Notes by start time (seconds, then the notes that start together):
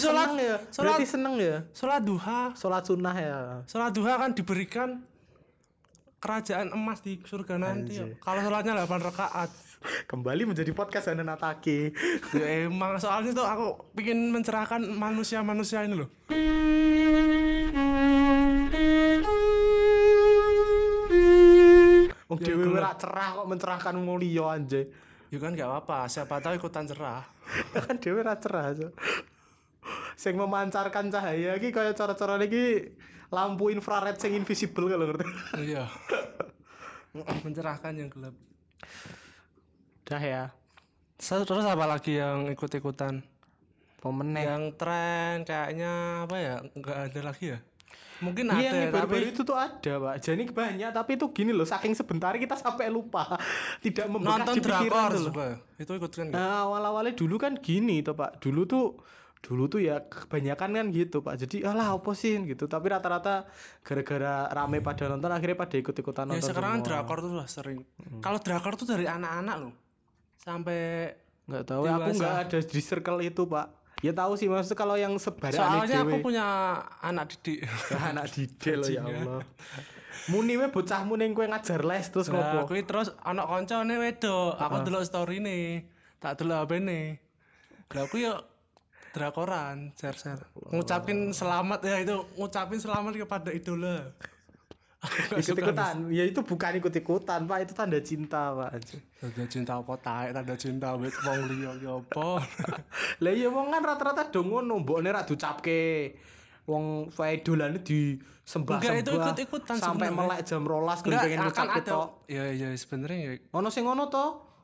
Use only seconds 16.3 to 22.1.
16.30 D#4
17.73 C#4
18.72 D#4
19.23 G#4
21.10 F4